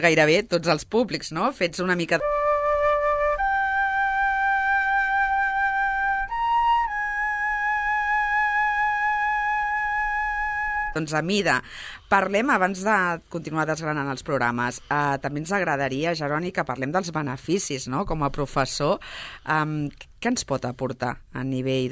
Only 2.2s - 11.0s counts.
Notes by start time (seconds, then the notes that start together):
2.20 D5
3.37 G5
6.29 A#5
6.87 G#5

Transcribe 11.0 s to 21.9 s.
doncs, a mida. Parlem, abans de continuar desgranant els programes, eh, també ens agradaria, Jeroni, que parlem dels beneficis, no? Com a professor, eh, què ens pot aportar a nivell